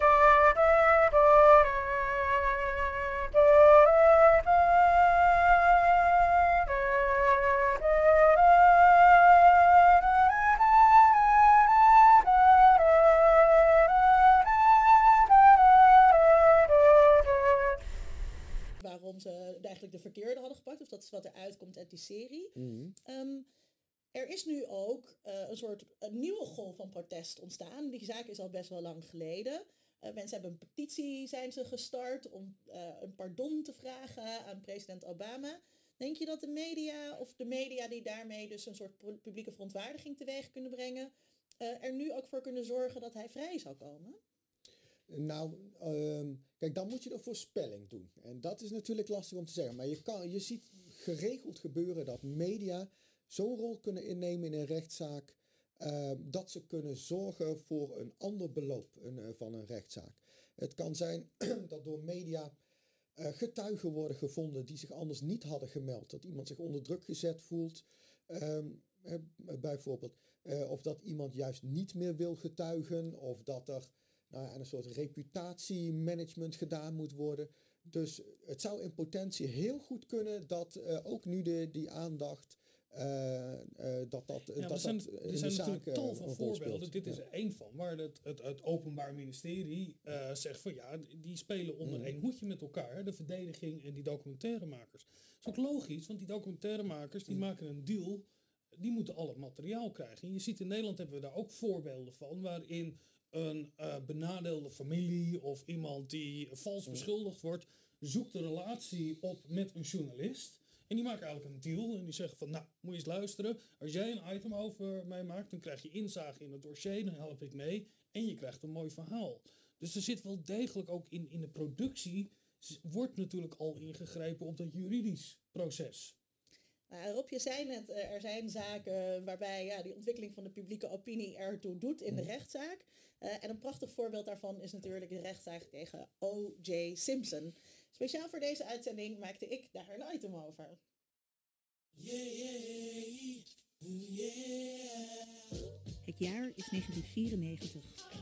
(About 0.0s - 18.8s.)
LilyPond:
\new Staff \with { instrumentName = "flute" } { \time 4/4 \tempo 4 = 108 d''4 e''4 d''4 cis''4~ | cis''2 d''4 e''4 | f''1 | cis''2 dis''4 f''4~ |
f''2 fis''8 gis''8 a''4 | gis''4 a''4 fis''4 e''4~ | e''4 fis''4 a''4. g''8 | fis''4 e''4 d''4 cis''4 | }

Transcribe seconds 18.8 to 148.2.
waarom ze eigenlijk de verkeerde hadden gepakt. Of dat is wat er uitkomt uit die serie. Mm. Um, er is nu ook uh, een soort een nieuwe golf van protest ontstaan. Die zaak is al best wel lang geleden. Uh, mensen hebben een petitie zijn ze gestart om een pardon te vragen aan president Obama. Denk je dat de media of de media die daarmee dus een soort publieke verontwaardiging teweeg kunnen brengen, er nu ook voor kunnen zorgen dat hij vrij zal komen? Nou, ehm, kijk, dan moet je de voorspelling doen. En dat is natuurlijk lastig om te zeggen. Maar je, kan, je ziet geregeld gebeuren dat media zo'n rol kunnen innemen in een rechtszaak. Uh, dat ze kunnen zorgen voor een ander beloop uh, van een rechtszaak. Het kan zijn dat door media uh, getuigen worden gevonden die zich anders niet hadden gemeld. Dat iemand zich onder druk gezet voelt. Bijvoorbeeld. Eh, of dat iemand juist niet meer wil getuigen. Of dat er nou ja, een soort reputatiemanagement gedaan moet worden. Dus het zou in potentie heel goed kunnen dat uh, ook nu de, die aandacht. Uh, uh, dat dat, ja, dat, zijn, dat er zijn natuurlijk tal van voorbeelden. Dit is er één van, waar het, het, het Openbaar Ministerie zegt van ja, die spelen onder mm. één hoedje met elkaar, de verdediging en die documentairemakers. Dat is ook logisch, want die documentairemakers die mm. maken een deal die moeten al het materiaal krijgen. En je ziet in Nederland hebben we daar ook voorbeelden van, waarin een uh, benadeelde familie of iemand die vals beschuldigd wordt, zoekt een relatie op met een journalist. En die maken eigenlijk een deal en die zeggen van, nou, moet je eens luisteren. Als jij een item over mij maakt, dan krijg je inzage in het dossier, dan help ik mee. En je krijgt een mooi verhaal. Dus er zit wel degelijk ook in, in de productie, wordt natuurlijk al ingegrepen op dat juridisch proces. Nou, Rob, je zei net, eh, er zijn zaken waarbij ja, die ontwikkeling van de publieke opinie ertoe doet in de mhm. rechtszaak. Uh, en een prachtig voorbeeld daarvan is natuurlijk de rechtszaak tegen O.J. Simpson. Speciaal voor deze uitzending maakte ik daar een item over. Yeah, yeah, yeah. Het jaar is 1994.